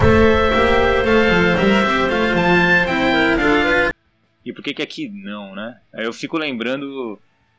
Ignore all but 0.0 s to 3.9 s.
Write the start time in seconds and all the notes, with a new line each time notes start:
0.00 A3 A4 C5 E5
0.53 A#3 G4
1.04 A3 A4 F5
1.29 F3
1.56 G3 A#4 E5
1.83 C4 G4
2.09 A3 F4 F5
2.34 F3 A5
2.85 C4 E4 G5
3.12 A#4
3.36 D4 F4 A4 F5
3.64 B4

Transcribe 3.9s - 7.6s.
E por que, que aqui não, né? Eu fico lembrando